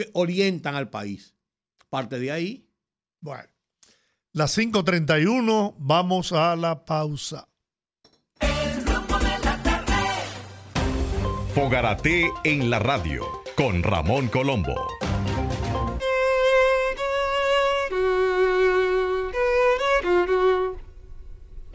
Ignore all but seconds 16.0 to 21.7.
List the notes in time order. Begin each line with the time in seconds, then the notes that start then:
16.00 C5
16.97 C#5
17.90 F#4
19.33 B4
19.78 C#5
20.03 F4
20.27 F#4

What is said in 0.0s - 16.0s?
que orientan al país. Parte de ahí. Bueno, las 5.31, vamos a la pausa. Fogarate en la radio con Ramón Colombo.